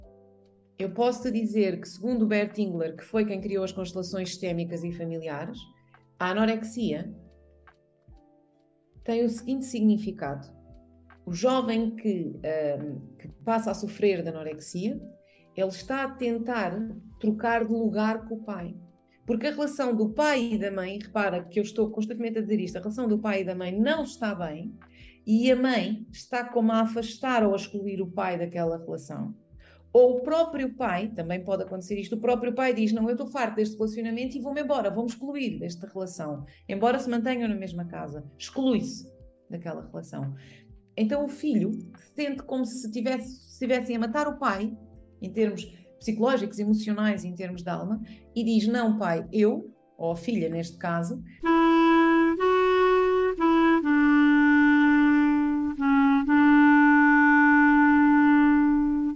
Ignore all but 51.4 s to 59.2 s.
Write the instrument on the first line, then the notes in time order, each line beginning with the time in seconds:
clarinet
51.43 E4
52.37 F#4
53.37 E4
53.81 D4
55.77 C#4
56.25 D4